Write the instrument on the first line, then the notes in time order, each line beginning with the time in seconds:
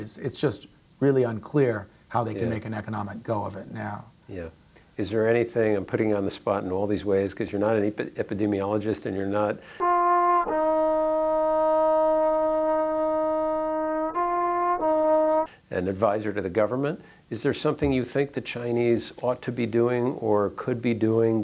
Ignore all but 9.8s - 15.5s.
trombone
9.80 F4
10.48 D#4
14.14 F4
14.79 D#4